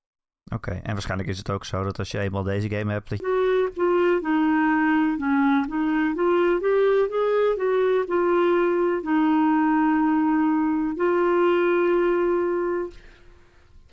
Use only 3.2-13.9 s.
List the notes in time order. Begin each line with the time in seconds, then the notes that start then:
3.20 F#4
3.76 F4
4.21 D#4
5.17 C#4
5.68 D#4
6.14 F4
6.60 G4
7.08 G#4
7.56 F#4
8.07 F4
9.02 D#4
10.96 F4